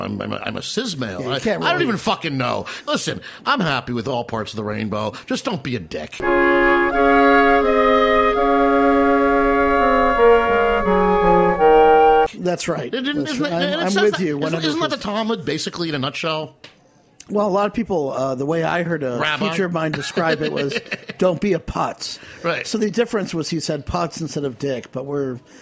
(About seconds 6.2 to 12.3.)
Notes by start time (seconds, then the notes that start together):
6.20 C#3 F4 G#4 C#5
6.90 C#4 G#4 C#5 F5
7.61 C4 D#5
8.34 C#4 C#5 F5
9.78 C4
10.14 A#3 A#4
10.48 G#3
10.82 F#3 G#4 G#5
11.20 F3
11.56 D#3 A#4 G5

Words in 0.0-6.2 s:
I'm, I'm, a, I'm a cis male. Yeah, I, can't I don't even fucking know. Listen, I'm happy with all parts of the rainbow. Just don't be a dick.